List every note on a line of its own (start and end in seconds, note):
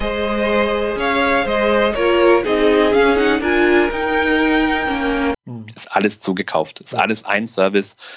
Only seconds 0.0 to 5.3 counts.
0.00 0.94 G#3
0.00 1.94 G#4
0.00 0.98 C5
0.00 0.97 D#5
0.95 1.44 C#4
0.95 1.44 C#5
0.95 1.47 F5
1.44 1.94 G#3
1.44 1.93 C5
1.44 1.94 D#5
1.94 2.44 A#3
1.94 2.44 F4
1.94 2.43 A#4
1.94 2.42 C#5
2.44 2.94 C4
2.44 2.92 D#4
2.44 3.40 G#4
2.44 2.93 D#5
2.93 3.15 C#4
2.93 3.39 C#4
2.93 3.16 F5
3.15 3.40 D#4
3.15 3.40 F#5
3.39 3.88 D4
3.39 3.91 F4
3.39 5.35 A#4
3.39 3.91 G#5
3.90 4.88 D#4
3.90 4.86 D#4
3.90 5.35 G5
4.86 5.35 A#3
4.86 5.35 C#4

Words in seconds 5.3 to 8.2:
Mhm. Ist alles zugekauft. Ist ja. alles ein Service.